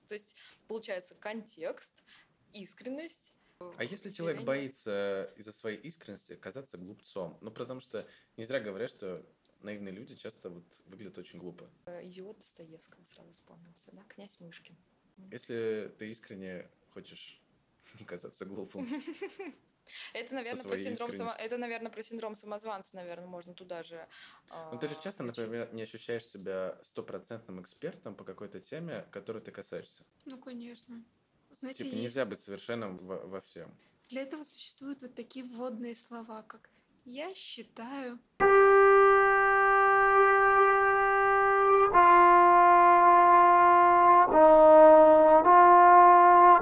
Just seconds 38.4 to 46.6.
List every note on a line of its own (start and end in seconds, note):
38.40 41.90 G4
41.93 44.28 F4
44.31 45.44 D#4
45.44 46.61 F4